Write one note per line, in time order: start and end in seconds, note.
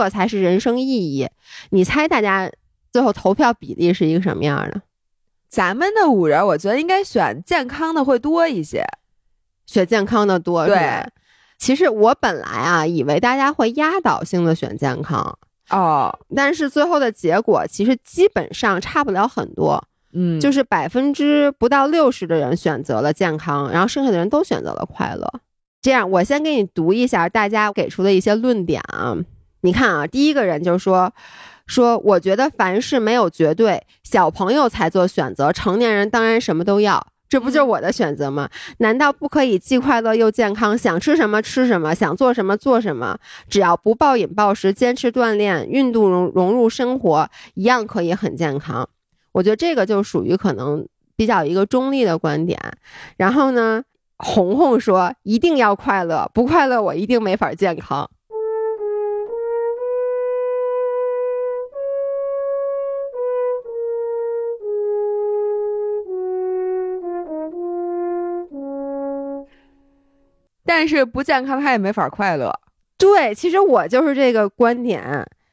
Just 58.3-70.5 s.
58.30 58.77 A4
58.77 59.25 G#4
59.28 59.76 A#4
59.76 61.70 B4
61.72 63.13 C#5
63.13 63.61 B4
63.64 64.60 A#4
64.60 66.05 G#4
66.05 67.01 F#4
67.01 67.25 F4
67.26 67.50 D#4
67.51 68.47 F4
68.51 69.47 C#4